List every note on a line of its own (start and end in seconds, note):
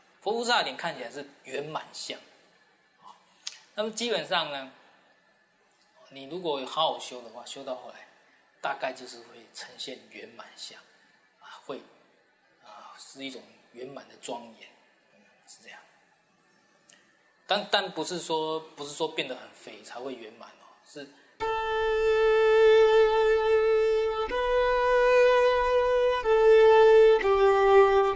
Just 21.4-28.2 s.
21.40 24.29 A4
24.29 26.23 B4
26.23 27.20 A4
27.22 28.15 G4